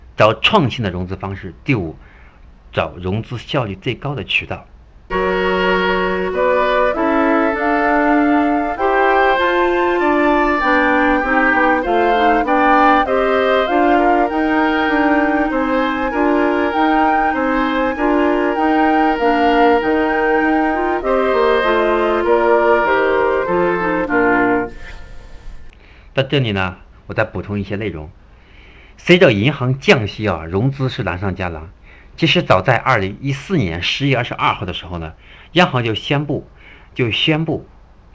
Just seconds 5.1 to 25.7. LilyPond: <<
  \new Staff \with { instrumentName = "flute" } { \time 4/4 \tempo 4 = 98 cis''2 d''4 e''4 | f''2 g''4 a''4~ | a''4 g''2 f''4 | g''4 dis''4 f''4 g''4~ |
g''4 gis''2 g''4 | gis''2 g''4 f''4 | g''2 dis''2 | d''4 c''2 ais'4 | }
  \new Staff \with { instrumentName = "oboe" } { \time 4/4 ais'2 b'4 a'4~ | a'2 c''2 | d''2 g'4 c''4 | d''4 c''4. ais'4.~ |
ais'4 c''4 ais'2 | c''4 ais'2.~ | ais'2 c''2 | ais'2 a'4 f'4 | }
  \new Staff \with { instrumentName = "clarinet" } { \time 4/4 fis'2. e'4 | d'2 g'4 f'4~ | f'4 d'4 dis'4 f'8 dis'8 | d'4 g'4 f'4 dis'4~ |
dis'2 f'4 dis'4~ | dis'4 f'4 dis'4 d'4 | dis'4. f'8 g'4 f'4~ | f'4 g'4 f'8 dis'8 d'4 | }
  \new Staff \with { instrumentName = "bassoon" } { \time 4/4 fis2 b4 cis'4 | d'2 e'4 f'4 | d'4 b4 c'8 b8 a4 | b4 c'4 d'4 dis'4 |
d'4 c'4 d'4 dis'4 | c'4 d'4 dis'4 ais4 | dis4 dis'4 c'8 ais8 a4 | ais4 dis4 f4 ais,4 | }
>>